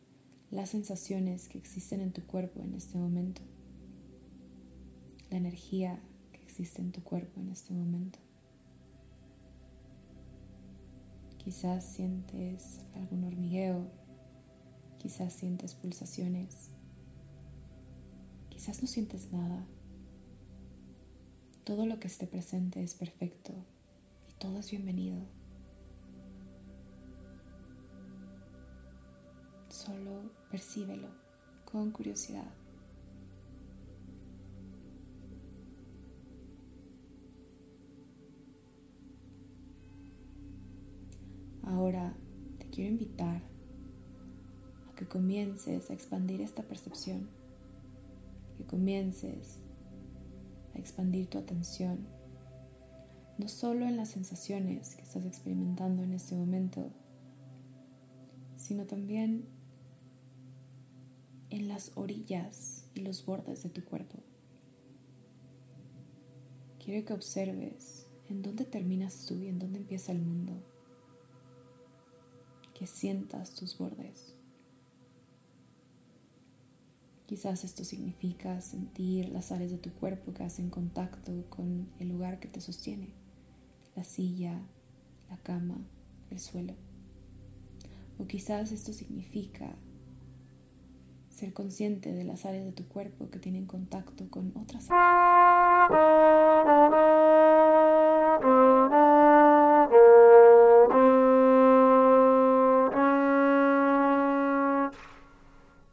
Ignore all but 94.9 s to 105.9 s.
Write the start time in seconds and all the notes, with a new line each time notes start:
94.90 F4
95.91 D#4
96.65 D4
96.90 D#4
98.40 C4
98.90 D4
99.89 A#3
100.91 C4
102.92 C#4